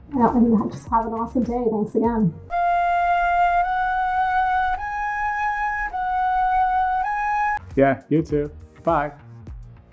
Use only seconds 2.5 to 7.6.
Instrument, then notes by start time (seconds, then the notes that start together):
flute
2.50 F5
3.62 F#5
4.76 G#5
5.91 F#5
7.03 G#5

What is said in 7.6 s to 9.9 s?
Yeah, you too. Bye.